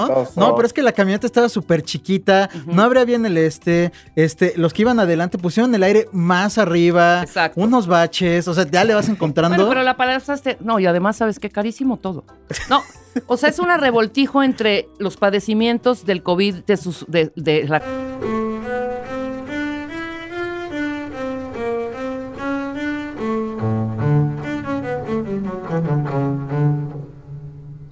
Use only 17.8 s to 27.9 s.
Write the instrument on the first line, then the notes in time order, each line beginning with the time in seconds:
double bass
17.80 C4
18.23 A3
18.63 B3
19.05 C4
19.48 D4
19.88 E4
20.29 F4
20.70 D4
21.12 C4
21.54 A#3
21.92 C4
22.38 C#4
22.75 D4
23.19 A3
23.59 A2
24.00 D3
24.43 D4
24.64 C#4
24.82 B3
25.07 A3
25.24 G3
25.45 F#3
25.69 E3
25.86 D3
26.09 C#3
26.50 D3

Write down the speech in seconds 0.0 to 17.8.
espantoso. No, pero es que la camioneta estaba súper chiquita, no abría bien el este, este, los que iban adelante pusieron el aire más arriba, Exacto. unos baches, o sea, ya le vas encontrando. Bueno, pero la pasaste. No, y además, ¿sabes qué? Carísimo todo. No, o sea, es una revoltijo entre los padecimientos del COVID de, sus, de, de la